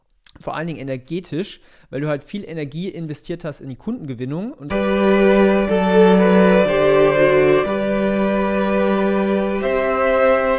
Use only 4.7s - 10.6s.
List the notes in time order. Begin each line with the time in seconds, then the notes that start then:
4.70 G3 G4 B4 D5
5.68 F#3 A4
6.18 B4
6.64 D3 G4 C5
7.15 F#4
7.65 G3 G4 B4
9.61 C4 C5 E5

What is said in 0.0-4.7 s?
vor allen Dingen energetisch, weil du halt viel Energie investiert hast in die Kundengewinnung und